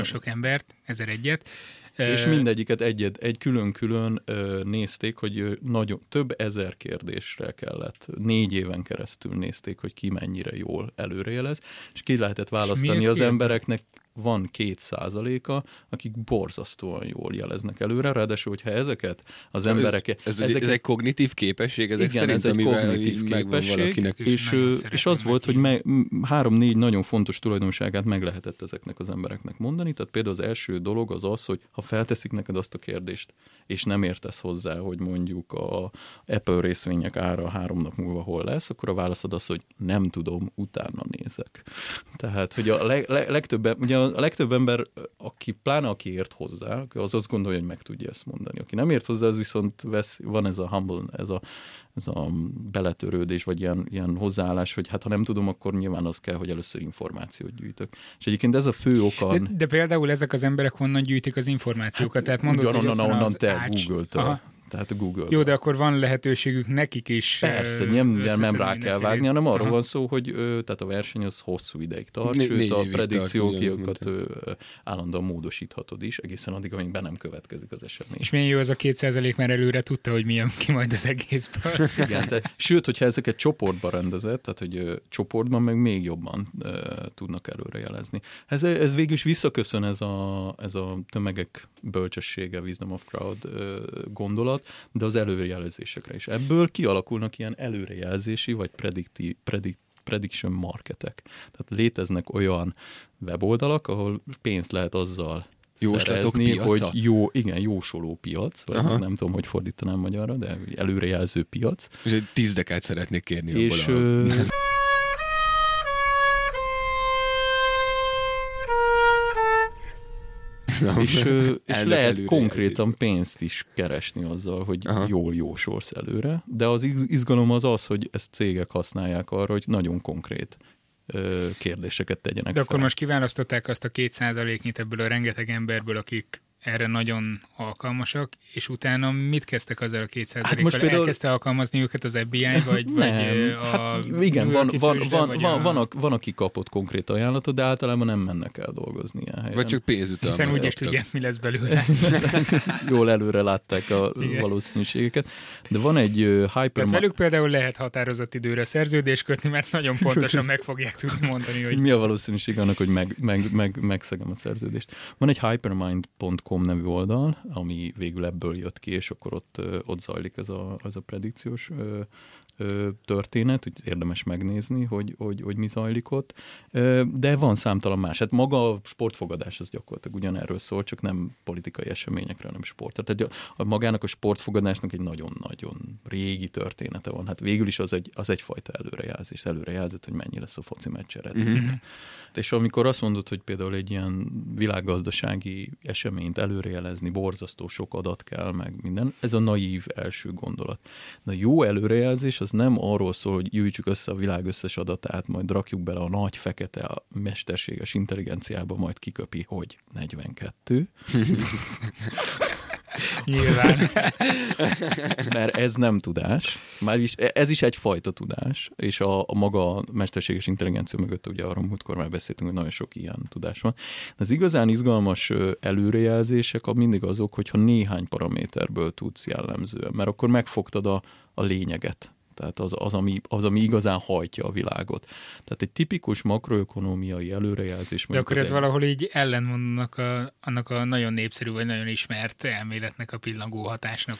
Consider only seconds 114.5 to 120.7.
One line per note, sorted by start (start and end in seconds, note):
114.50 115.17 C#5
115.18 115.84 D#5
115.85 116.51 C#5
116.53 118.67 C5
118.67 119.34 A#4
119.35 119.68 A4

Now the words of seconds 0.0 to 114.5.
sok embert, ezer egyet, és mindegyiket egyet, egy külön-külön nézték, hogy nagyon, több ezer kérdésre kellett, négy éven keresztül nézték, hogy ki mennyire jól előrejelez, és ki lehetett választani az embereknek van két százaléka, akik borzasztóan jól jeleznek előre, ráadásul, hogyha ezeket az emberek... Ez, ez, ezeket, ez egy kognitív képesség, ezek igen, szerint, ez egy kognitív képesség, és, és, és az volt, hogy me, három-négy nagyon fontos tulajdonságát meg lehetett ezeknek az embereknek mondani, tehát például az első dolog az az, hogy ha felteszik neked azt a kérdést, és nem értesz hozzá, hogy mondjuk a Apple részvények ára három nap múlva hol lesz, akkor a válaszod az, hogy nem tudom, utána nézek. Tehát, hogy a leg, leg, legtöbb, ugye a legtöbb ember, aki pláne aki ért hozzá, az azt gondolja, hogy meg tudja ezt mondani. Aki nem ért hozzá, az viszont vesz, van ez a humble, ez a, ez a beletörődés, vagy ilyen, ilyen hozzáállás, hogy hát ha nem tudom, akkor nyilván az kell, hogy először információt gyűjtök. És egyébként ez a fő oka. De, de például ezek az emberek honnan gyűjtik az információkat? Hát, Tehát mondod, hogy onnan, onnan te Google-től tehát a Google. Jó, de akkor van lehetőségük nekik is. Persze, nem, nem rá kell vágni, hanem arról van szó, hogy tehát a verseny az hosszú ideig tart, né, sőt a predikciókat állandóan módosíthatod is, egészen addig, amíg be nem következik az esemény. És milyen jó az a két százalék, mert előre tudta, hogy milyen ki majd az egészből. Igen, de, sőt, hogyha ezeket csoportba rendezett, tehát hogy ö, csoportban meg még jobban ö, tudnak előrejelezni. Ez, ez végül is visszaköszön ez a, ez a tömegek bölcsessége, wisdom of crowd ö, gondolat, adat, de az előrejelzésekre is. Ebből kialakulnak ilyen előrejelzési vagy prediktív, predik, prediction marketek. Tehát léteznek olyan weboldalak, ahol pénzt lehet azzal Jóslatok szerezni, hogy jó, igen, jósoló piac, vagy Aha. nem tudom, hogy fordítanám magyarra, de előrejelző piac. És egy tíz dekát szeretnék kérni és, abból